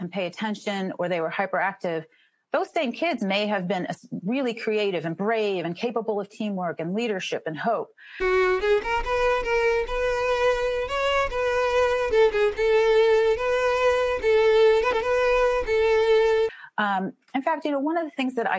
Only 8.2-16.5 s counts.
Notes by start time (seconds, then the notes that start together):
8.20 F#4
8.60 G#4
8.83 A#4
9.04 B4
9.43 A#4
9.87 B4
10.88 C#5
11.30 B4
12.10 A4
12.32 G#4
12.56 A4
13.36 B4
14.22 A4
14.83 B4
14.92 A4
15.02 B4
15.66 A4